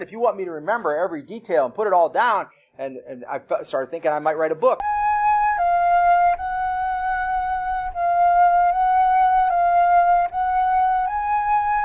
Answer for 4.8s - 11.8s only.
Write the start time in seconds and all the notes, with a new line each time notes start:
4.80 G#5
5.58 F5
6.36 F#5
7.93 F5
8.71 F#5
9.49 F5
10.30 F#5
11.07 G#5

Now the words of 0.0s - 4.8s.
If you want me to remember every detail and put it all down, and, and I started thinking I might write a book.